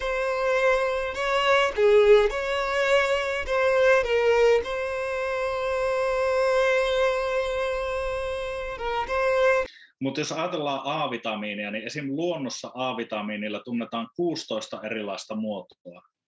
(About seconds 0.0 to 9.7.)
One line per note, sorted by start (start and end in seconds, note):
0.00 1.14 C5
1.14 1.72 C#5
1.76 2.30 G#4
2.30 3.45 C#5
3.46 4.03 C5
4.03 4.61 A#4
4.63 8.77 C5
8.77 9.06 A#4
9.07 9.65 C5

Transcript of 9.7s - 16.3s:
mutta jos ajatellaan A-vitamiinia, niin esim. luonnossa A-vitamiinilla tunnetaan 16 erilaista muotoa.